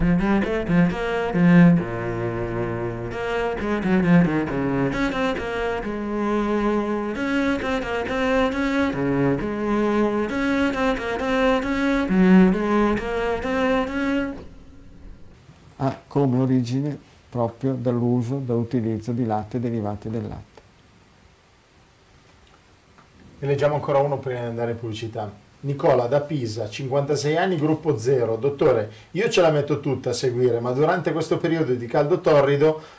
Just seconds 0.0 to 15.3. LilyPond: \new Staff \with { instrumentName = "cello" } { \time 4/4 \tempo 4 = 134 f8 g8 a8 f8 ais4 f4 | ais,2. ais4 | gis8 fis8 f8 dis8 cis4 cis'8 c'8 | ais4 gis2. |
cis'4 c'8 ais8 c'4 cis'4 | cis4 gis2 cis'4 | c'8 ais8 c'4 cis'4 fis4 | gis4 ais4 c'4 cis'4 | }